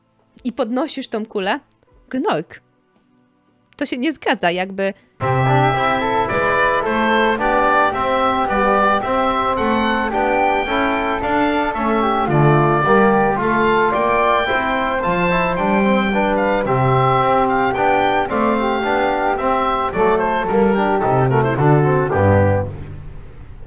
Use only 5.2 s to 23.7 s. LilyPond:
<<
  \new Staff \with { instrumentName = "oboe" } { \time 4/4 \tempo 4 = 110 e''2 d''4 c''4 | d''4 e''4 d''4 e''4 | fis''4 g''2 f''4 | e''4 d''2 f''4 |
g''2 a''4 g''4~ | g''8 f''8 e''4. f''8 g''4 | f''2 e''4 d''8 c''8 | ais'4 a'8 ais'16 c''16 a'4 g'4 | }
  \new Staff \with { instrumentName = "flute" } { \time 4/4 g'4. a'8 b'4 a'4 | g'1 | a'4 g'4 a'2~ | a'8 g'8 f'4 g'4 a'4 |
d''4 c''2. | b'4 g'2. | d''8 g'2~ g'8 a'4~ | a'8 g'4 fis'16 e'16 fis'4 d'4 | }
  \new Staff \with { instrumentName = "trombone" } { \time 4/4 c'8 d'8 e'2. | d'4 c'4 g4 c'4~ | c'4 d'4 e'4 d'4 | cis'4 a4 ais4 f'4~ |
f'4 e'4 f'8 e'8 d'8 c'8 | d'4 c'2 d'4 | c'4 d'4 c'4 a4 | ais8 d'8 dis'8 a8 d'8 c'8 b4 | }
  \new Staff \with { instrumentName = "double bass" } { \time 4/4 c4 c'4 gis4 a4 | b4 c'4 b4 c'4 | a4 b4 cis'4 d'4 | a4 d4 g4 a4 |
ais4 c'4 f4 g4~ | g4 c4 c'4 b4 | a4 b4 c'4 fis4 | g4 c4 d4 g,4 | }
>>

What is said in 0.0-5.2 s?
i podnosisz tą kulę. Gnork. To się nie zgadza, jakby